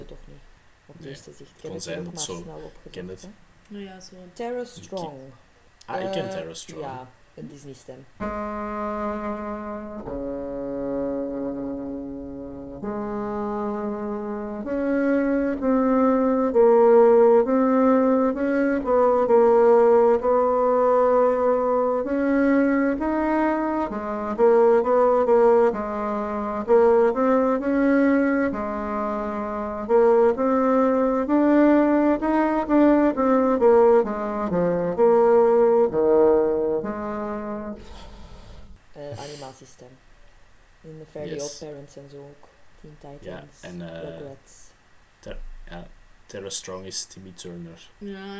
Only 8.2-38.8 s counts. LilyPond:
\new Staff \with { instrumentName = "bassoon" } { \time 4/4 \tempo 4 = 65 gis2 cis2~ | cis4 gis2 cis'4 | c'4 ais4 c'4 cis'8 b8 | ais4 b2 cis'4 |
dis'4 gis8 ais8 b8 ais8 gis4 | ais8 c'8 cis'4 gis4. ais8 | c'4 d'4 dis'8 d'8 c'8 ais8 | gis8 f8 ais4 dis4 gis4 | }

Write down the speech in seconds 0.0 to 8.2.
ze toch niet. Op het Nee. eerste zicht. Ik Kon heb het dat maar zo. snel het. hè. Nou ja, zo. Tara Strong. Ah, ik ken Eh, Tara Strong. Ja, een Disney-stem.